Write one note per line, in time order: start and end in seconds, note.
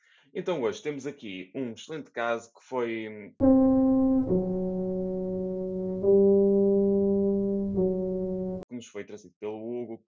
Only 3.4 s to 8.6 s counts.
3.40 4.27 C4
4.29 6.02 F#3
6.02 7.75 G3
7.75 8.62 F#3